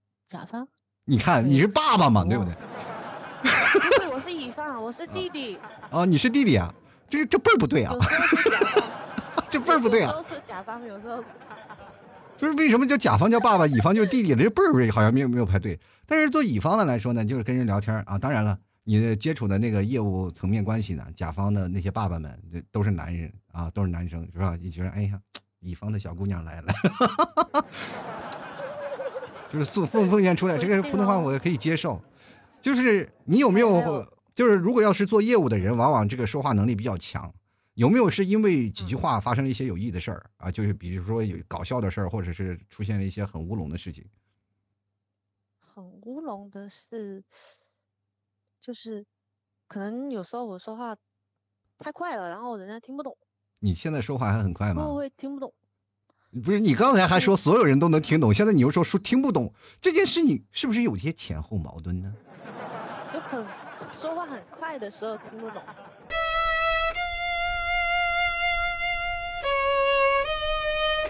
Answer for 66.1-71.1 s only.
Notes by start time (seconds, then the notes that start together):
66.10 E5
66.94 F5
69.43 C#5
70.24 D#5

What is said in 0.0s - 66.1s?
甲方。你看，你是爸爸嘛，对不对？我是乙方，我是弟弟。哦，你是弟弟啊？这这辈儿不对啊！这辈儿不对啊！都 是甲方，有时候。就是为什么叫甲方叫爸爸，乙方就是弟弟？这辈儿好像没有没有排对。但是做乙方的来说呢，就是跟人聊天啊。当然了，你接触的那个业务层面关系呢，甲方的那些爸爸们都是男人啊，都是男生，是吧？你觉得，哎呀。乙方的小姑娘来了，就是送奉奉献出来，这个普通话我也可以接受。就是你有没有，就是如果要是做业务的人，往往这个说话能力比较强，有没有是因为几句话发生了一些有意义的事儿啊？就是比如说有搞笑的事儿，或者是出现了一些很乌龙的事情。很乌龙的事，就是可能有时候我说话太快了，然后人家听不懂。你现在说话还很快吗？我会听不懂。不是你刚才还说所有人都能听懂，现在你又说说听不懂，这件事你是不是有些前后矛盾呢？就很说话很快的时候听不懂。